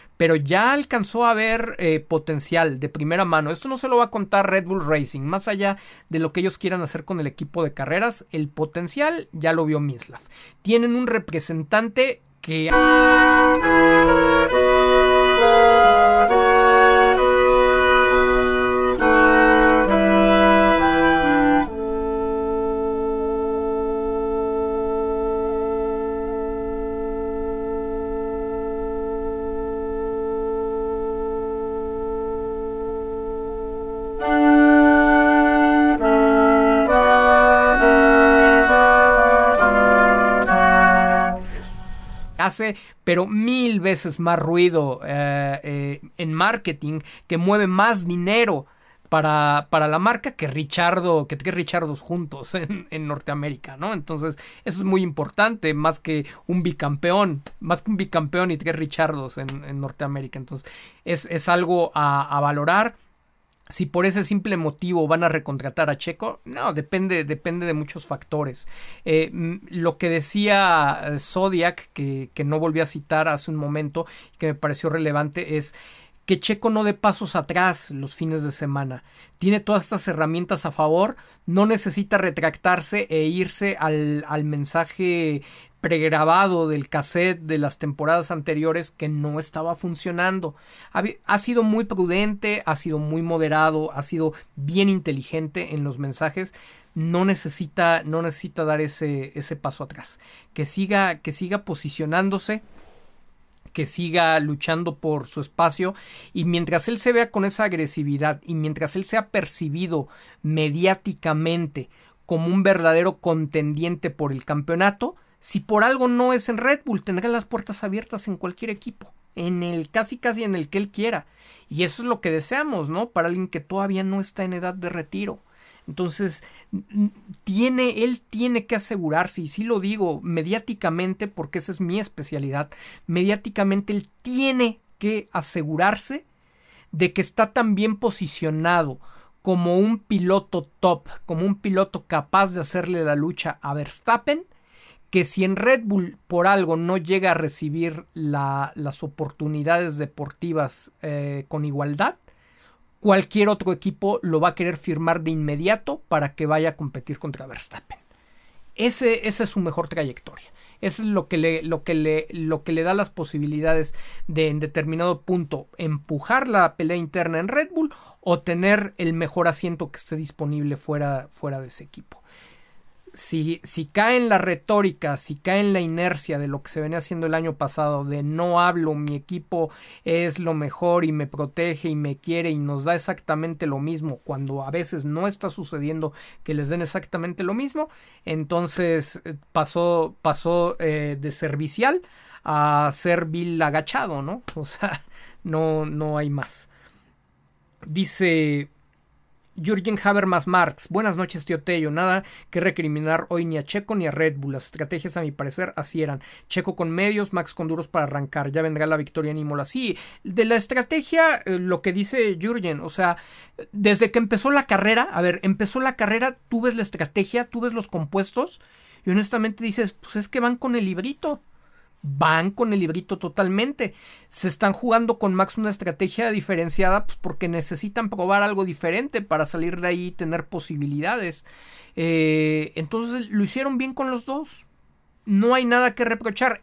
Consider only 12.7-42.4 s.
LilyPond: <<
  \new Staff \with { instrumentName = "flute" } { \time 4/4 \tempo 4 = 67 b'4. cis''8 dis''4 f''4 | fis''4 dis''2 b'4 | e''4 g''4 e''2~ | e''1~ |
e''1~ | e''1 | fis''2 e''4 d''4 | e''4 d''2 cis''4 | }
  \new Staff \with { instrumentName = "oboe" } { \time 4/4 fis'4 gis'8 ais'8 b'2 | cis''4 b'2 fis'4 | b'2 a'2~ | a'1~ |
a'1~ | a'1~ | a'2. fis'4~ | fis'2 f'4 fis'4 | }
  \new Staff \with { instrumentName = "clarinet" } { \time 4/4 dis'4 e'4 fis'4 gis'4 | fis'2. dis'4 | e'4. d'8 cis'2~ | cis'1~ |
cis'1~ | cis'1 | d'2 cis'4 b4 | cis'4 b8 ais8 gis4 ais4 | }
  \new Staff \with { instrumentName = "bassoon" } { \time 4/4 b4 e4 b4 ais8 gis8 | ais4 b4 b,4 a4 | g4 e4 a2~ | a1~ |
a1~ | a1 | d'2 a4 b4 | ais4 b4 b,4 fis4 | }
>>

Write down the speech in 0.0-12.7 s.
pero ya alcanzó a ver eh, potencial de primera mano. Esto no se lo va a contar Red Bull Racing, más allá de lo que ellos quieran hacer con el equipo de carreras, el potencial ya lo vio Minslav. Tienen un representante que